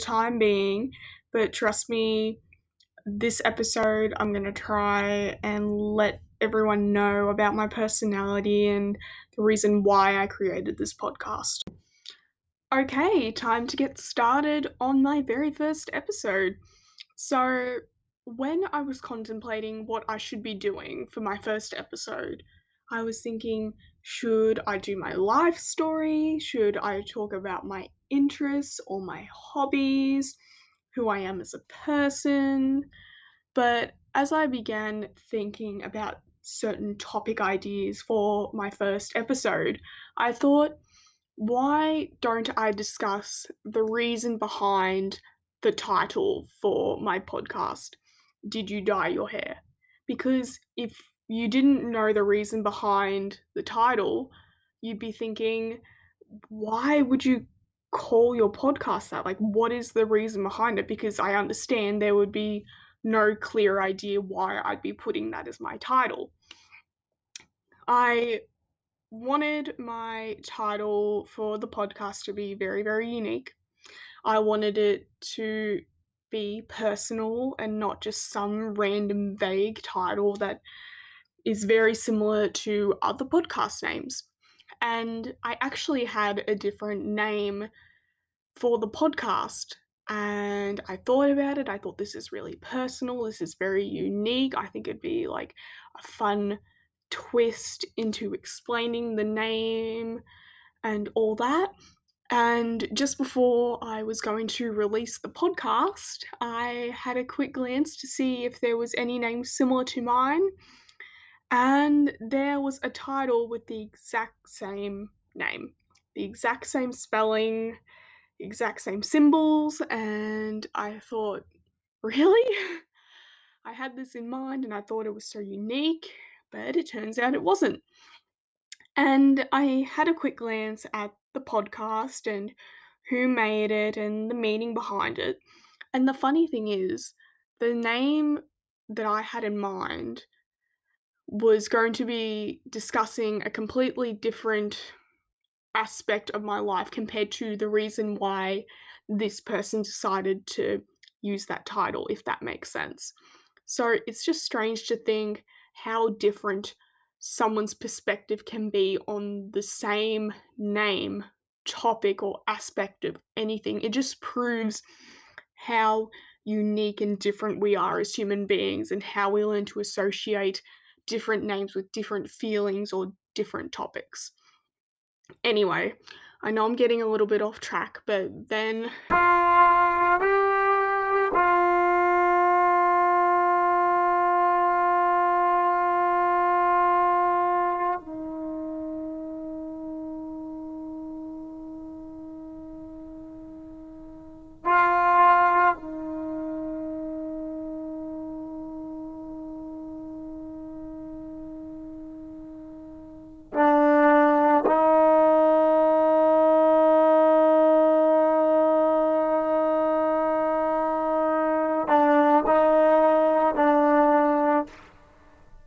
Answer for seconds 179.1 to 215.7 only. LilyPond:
\new Staff \with { instrumentName = "trombone" } { \time 4/4 \tempo 4 = 54 f'4 g'4 f'2~ | f'1 | dis'1~ | dis'2 f'4 dis'4~ |
dis'1~ | dis'2 d'4 dis'4~ | dis'1~ | dis'4. d'8 dis'4 d'4 | }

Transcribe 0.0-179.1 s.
time being, but trust me, this episode I'm going to try and let everyone know about my personality and the reason why I created this podcast. Okay, time to get started on my very first episode. So, when I was contemplating what I should be doing for my first episode, I was thinking should I do my life story? Should I talk about my interests or my hobbies? Who I am as a person? But as I began thinking about certain topic ideas for my first episode, I thought, why don't I discuss the reason behind the title for my podcast? Did you dye your hair? Because if you didn't know the reason behind the title, you'd be thinking, why would you call your podcast that? Like, what is the reason behind it? Because I understand there would be no clear idea why I'd be putting that as my title. I wanted my title for the podcast to be very, very unique. I wanted it to be personal and not just some random vague title that is very similar to other podcast names. And I actually had a different name for the podcast. And I thought about it. I thought this is really personal. This is very unique. I think it'd be like a fun twist into explaining the name and all that. And just before I was going to release the podcast, I had a quick glance to see if there was any name similar to mine and there was a title with the exact same name, the exact same spelling, exact same symbols, and I thought, really? I had this in mind and I thought it was so unique, but it turns out it wasn't. And I had a quick glance at the podcast and who made it and the meaning behind it. And the funny thing is, the name that I had in mind was going to be discussing a completely different aspect of my life compared to the reason why this person decided to use that title, if that makes sense. So it's just strange to think how different someone's perspective can be on the same name, topic, or aspect of anything. It just proves how unique and different we are as human beings and how we learn to associate different names with different feelings or different topics. Anyway, I know I'm getting a little bit off track, but then